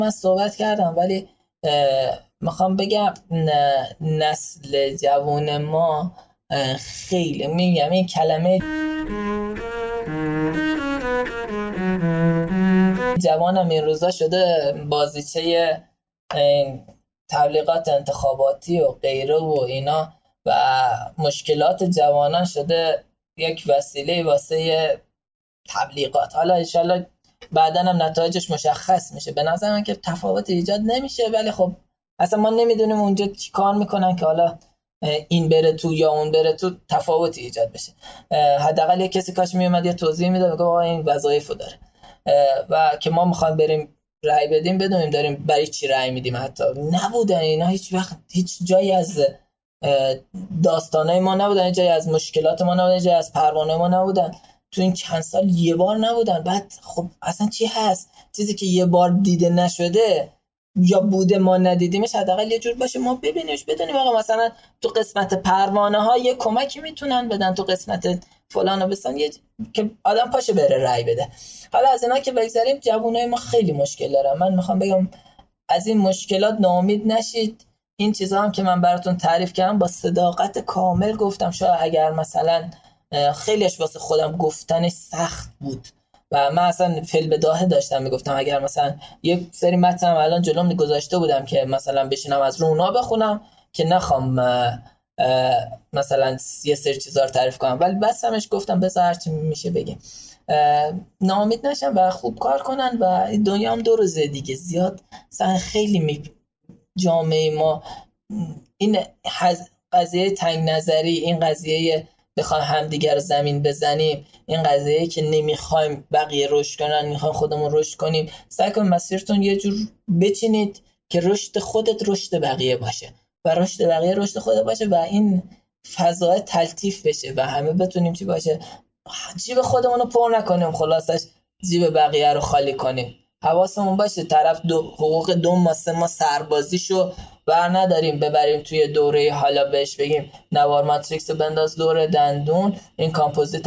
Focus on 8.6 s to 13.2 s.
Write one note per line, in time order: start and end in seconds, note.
8.60 9.06 D#4
9.08 9.56 G#3
9.58 10.06 A#3
10.06 10.54 D#3
10.54 10.78 D#4
10.78 11.01 C#4
11.01 11.25 B3
11.28 11.48 A#3
11.48 11.72 G#3
11.76 11.99 F#3
11.99 12.48 E3
12.49 12.96 F#3
12.96 13.16 B3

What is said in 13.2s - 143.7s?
جوانم این روزا شده بازیچه تبلیغات انتخاباتی و غیره و اینا و مشکلات جوانان شده یک وسیله واسه تبلیغات. حالا انشالله بعدا هم نتایجش مشخص میشه. به نظر من که تفاوت ایجاد نمیشه ولی خب اصلا ما نمی‌دونیم اونجا چی کار می‌کنن که حالا این بره تو یا اون بره تو تفاوتی ایجاد بشه. حداقل یه کسی کاش میومد یه توضیح می‌داد میگه این وظایفو داره. و که ما می‌خوایم بریم رأی بدیم بدونیم داریم برای چی رأی میدیم حتی. نبودن اینا هیچ وقت هیچ جایی از داستانای ما نبودن جایی از مشکلات ما نبودن جایی از پروانه ما نبودن. تو این چند سال یه بار نبودن. بعد خب اصلا چی هست؟ چیزی که یه بار دیده نشده یا بوده ما ندیدیمش حداقل یه جور باشه ما ببینیمش بدونیم آقا مثلا تو قسمت پروانه ها یه کمکی می‌تونن بدن تو قسمت فلان و بسان یه که آدم پاشه بره رای بده. حالا از اینا که بگذاریم جوانای ما خیلی مشکل دارن. من می‌خوام بگم از این مشکلات ناامید نشید. این چیزا هم که من براتون تعریف کردم با صداقت کامل گفتم. شاید اگر مثلا خیلیش واسه خودم گفتنش سخت بود. و من اصلا فیل بداهه داشتم می‌گفتم اگر مثلا یک سری متن الان جلوم گذاشته بودم که مثلا بشینم از رونا بخونم که نخوام مثلا یه سری چیزا رو تعریف کنم. ولی بس همش گفتم بذار هرچی میشه بگیم. نامید نشم و خوب کار کنن و دنیا هم دو روزه دیگه. زیاد خیلی می جامعه ما. این قضیه تنگ نظری این قضیه بخوایم همدیگر زمین بزنیم این قضیه که نمی‌خوایم بقیه رشد کنن می‌خوایم خودمون رشد کنیم. سعی کنیم مسیرتون یه جور بچینید که رشد خودت رشد بقیه باشه و رشد بقیه رشد خودت باشه و این فضا تلطیف بشه و همه بتونیم چی باشه. جیب خودمون رو پر نکنیم خلاصش جیب بقیه رو خالی کنیم. حواسمون باشه طرف دو حقوق دو ما سه ما سربازیشو بر نداریم ببریم توی دوره حالا بهش بگیم نوار matrix بنداز دور دندون. این کامپوزیت